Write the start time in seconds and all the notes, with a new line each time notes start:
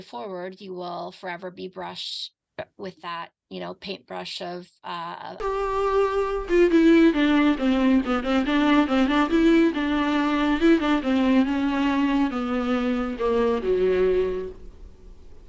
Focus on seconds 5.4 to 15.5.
5.40 G4
6.49 F4
6.70 E4
7.13 D4
7.58 C4
8.05 B3
8.23 C4
8.45 D4
8.87 C4
9.07 D4
9.29 E4
9.74 D4
10.60 E4
10.79 D4
11.02 C4
11.45 C#4
12.30 B3
13.19 A#3
13.62 F#3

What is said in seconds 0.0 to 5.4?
forward, you will forever be brushed with that you know paintbrush of uh,